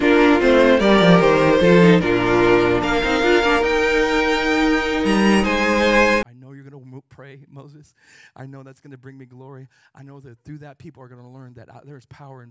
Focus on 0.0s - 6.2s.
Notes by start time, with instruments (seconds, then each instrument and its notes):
0.00 cello A#3, viola D4, violin F4 A#4
0.40 cello A3, viola C4, violin C5
0.78 cello G3, viola G4, violin A#4 D5
1.01 cello F3
1.19 cello D#3, violin C5
1.60 cello F3, viola F4, violin A4
1.81 viola D#4
2.00 cello A#2, viola D4, violin F4 A#4
2.81 cello A#3, violin A#4 F5
3.03 cello C4, viola D#4
3.22 cello D4, viola F4
3.43 cello A#3, viola D4
3.61 viola D#4, cello D#4, violin G5
5.04 cello G3, violin A#5
5.43 cello G#3, violin C5 G#5